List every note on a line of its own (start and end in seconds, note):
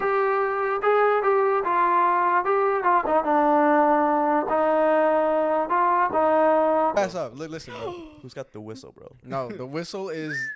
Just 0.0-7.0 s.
0.00 0.81 G4
0.82 1.22 G#4
1.22 1.63 G4
1.64 2.45 F4
2.45 2.83 G4
2.83 3.04 F4
3.06 3.24 D#4
3.24 4.46 D4
4.49 5.69 D#4
5.69 6.09 F4
6.12 6.94 D#4